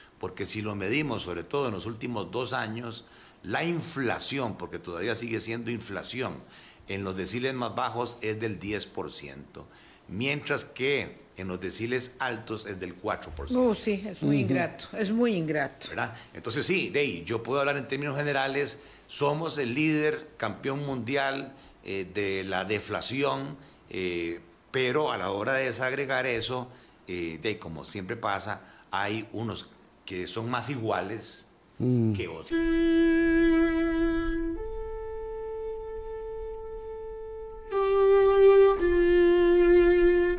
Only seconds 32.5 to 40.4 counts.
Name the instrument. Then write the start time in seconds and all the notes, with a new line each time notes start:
viola
32.50 E4
34.56 A4
37.72 G4
38.79 F4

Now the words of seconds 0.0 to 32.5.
Porque si lo medimos, sobre todo en los últimos dos años, la inflación, porque todavía sigue siendo inflación, en los deciles más bajos es del 10%, mientras que en los deciles altos es del 4%. Uh, sí, es muy ingrato, es muy ingrato. ¿verdad? Entonces sí, de yo puedo hablar en términos generales, somos el líder, campeón mundial eh, de la deflación, eh, pero a la hora de desagregar eso, eh, de como siempre pasa, hay unos que son más iguales mm. que otros.